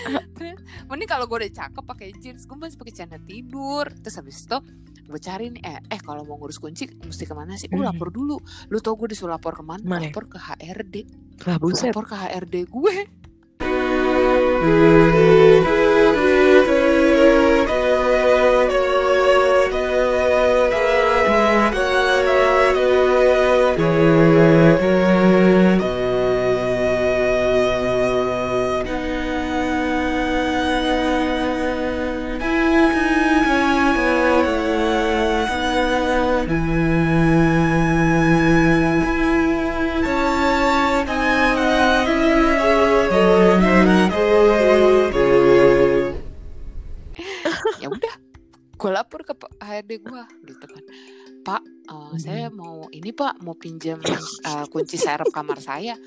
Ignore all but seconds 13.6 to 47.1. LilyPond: <<
  \new Staff \with { instrumentName = "violin" } { \time 4/4 \tempo 4 = 59 b'2. cis''4 | dis''4 cis''4 dis''4 e''4 | fis''8 e''8 dis''4 cis''2 | dis''2. fis''4~ |
fis''2~ fis''8 gis''4.~ | gis''8 fis''2 gis''4.~ | gis''2 a''4 gis''8 fis''8 | e''4 dis''8 e''16 fis''16 dis''4 cis''4 | }
  \new Staff \with { instrumentName = "violin" } { \time 4/4 fis'4 gis'8 a'8 b'4. ais'8 | b'4 cis''4 b'2 | cis''4 b'4 gis'4 ais'4 | b'1~ |
b'2.~ b'8 cis''8~ | cis''4. b'2~ b'8~ | b'2 cis''4 dis''4~ | dis''8 cis''4 c''16 ais'16 c''4 gis'4 | }
  \new Staff \with { instrumentName = "viola" } { \time 4/4 dis'4 e'8 fis'8 gis'8 fis'8 e'4 | fis'2. gis'4 | fis'2 e'4 fis'4~ | fis'2. dis'4~ |
dis'2~ dis'8 e'4.~ | e'4. dis'4 e'4.~ | e'2. dis'4 | e'8 gis'8 a'8 dis'8 gis'8 fis'8 f'4 | }
  \new Staff \with { instrumentName = "cello" } { \time 4/4 b4 e4 e'8 d'8 cis'4 | b4 ais4 b4 ais8 gis8 | ais4 b4 e4 fis4 | b,2. b4~ |
b2~ b8 e'8 dis'8 cis'8 | b8 a4 b4 e4.~ | e4 e'4 cis'4 c'4 | cis'4 fis4 gis4 cis4 | }
>>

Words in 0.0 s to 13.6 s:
Mending kalau gue udah cakep pakai jeans, gue masih pakai celana tidur. Terus habis itu gue cari nih, eh, eh kalau mau ngurus kunci mesti ke mana sih? Oh lapor dulu. Lu tau gue disuruh lapor ke mana? Mana? Lapor ke HRD. Lah buset. Lapor ke HRD gue.